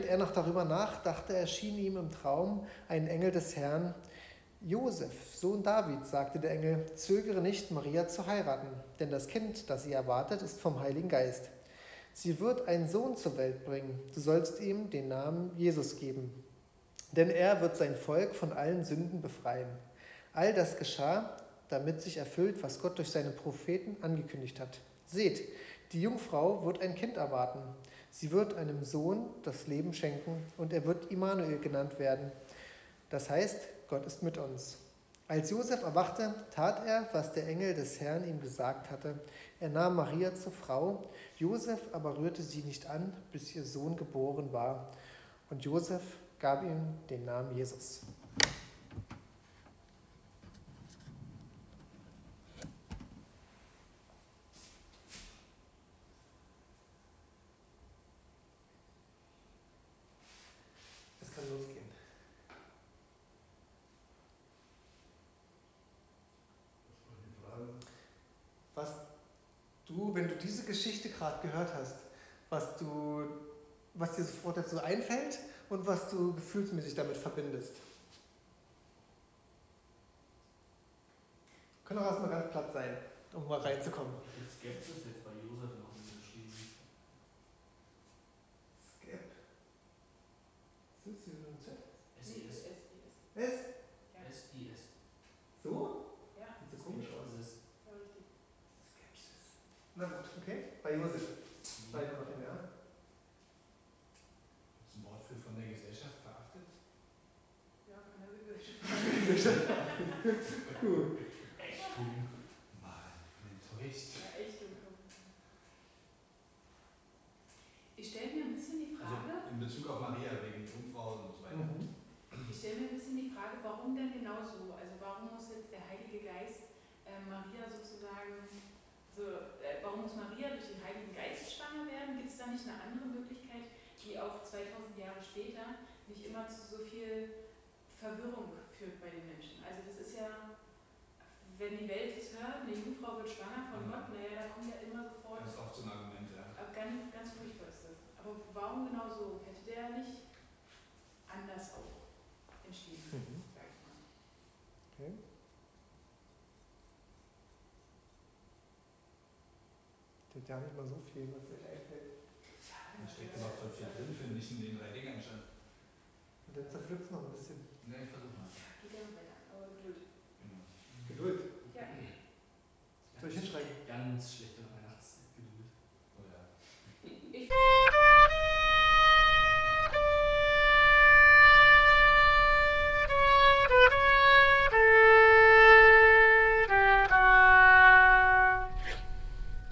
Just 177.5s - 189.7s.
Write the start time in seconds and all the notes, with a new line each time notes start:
177.50 C5
177.91 D5
178.29 D#5
179.92 D5
183.08 C#5
183.69 B4
183.90 C#5
184.71 A4
186.68 G4
187.09 F#4